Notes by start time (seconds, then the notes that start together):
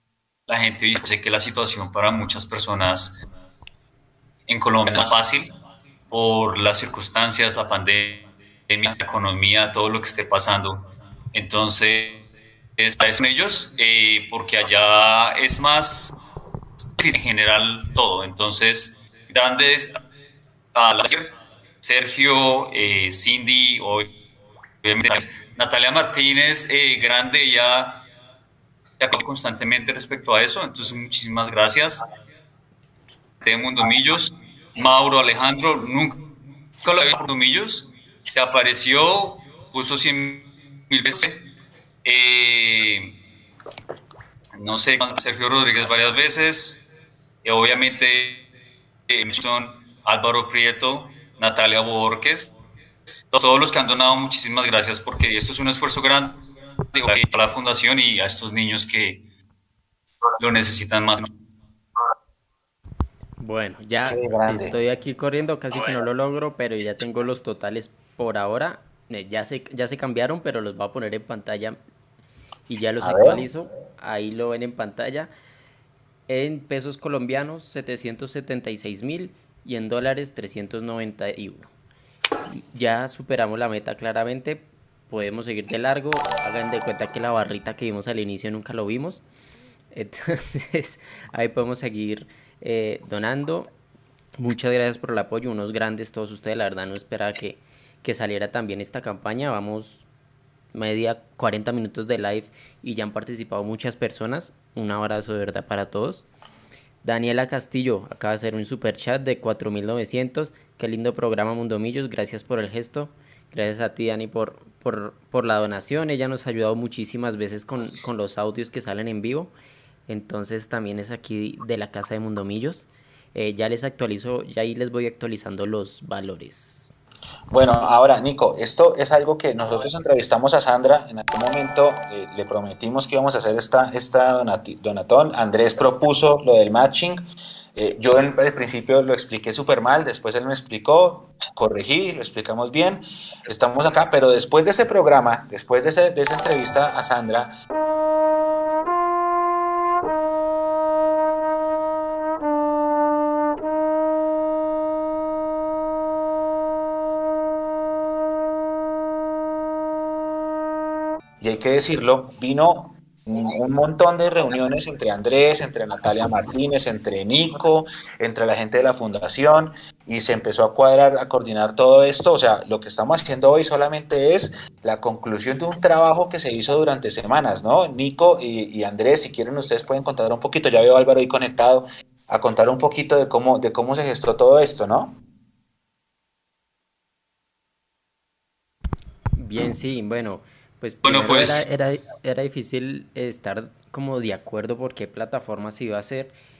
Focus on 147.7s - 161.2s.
147.70 D#4
148.85 F4
150.05 D#4
152.39 D4
153.58 D#4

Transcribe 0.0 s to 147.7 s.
la gente dice que la situación para muchas personas en Colombia no es fácil por las circunstancias, la pandemia, la economía, todo lo que esté pasando. Entonces, es ellos eh, porque allá es más en general todo. Entonces, grandes a Sergio, eh, Cindy, hoy Natalia Martínez, eh, grande, ya, constantemente respecto a eso, entonces muchísimas gracias. De Mundo Millos, Mauro Alejandro, nunca, lo había por Millos, se apareció, puso 100 mil veces. Eh, no sé, Sergio Rodríguez varias veces, y obviamente eh, son Álvaro Prieto, Natalia Borges, todos los que han donado, muchísimas gracias porque esto es un esfuerzo grande para la fundación y a estos niños que lo necesitan más. Bueno, ya estoy aquí corriendo, casi que no lo logro, pero ya tengo los totales por ahora. Eh, ya se, ya se cambiaron, pero los voy a poner en pantalla y ya los actualizo. Ahí lo ven en pantalla. En pesos colombianos, 776 mil y en dólares, 391 ya superamos la meta claramente, podemos seguir de largo, hagan de cuenta que la barrita que vimos al inicio nunca lo vimos, entonces ahí podemos seguir eh, donando. Muchas gracias por el apoyo, unos grandes todos ustedes, la verdad no esperaba que, que saliera también esta campaña, vamos media 40 minutos de live y ya han participado muchas personas, un abrazo de verdad para todos. Daniela Castillo acaba de hacer un super chat de 4900. Qué lindo programa Mundo Millos. Gracias por el gesto. Gracias a ti, Dani, por, por, la donación. Ella nos ha ayudado muchísimas veces con, los audios que salen en vivo. Entonces también es aquí de la casa de Mundomillos. Eh, ya les actualizo, ya ahí les voy actualizando los valores. Bueno, ahora, Nico, esto es algo que nosotros entrevistamos a Sandra. En aquel momento eh, le prometimos que íbamos a hacer esta, esta donatón. Andrés propuso lo del matching. Eh, yo en el principio lo expliqué súper mal, después él me explicó, corregí, lo explicamos bien. Estamos acá, pero después de ese programa, después de, de esa entrevista a Sandra,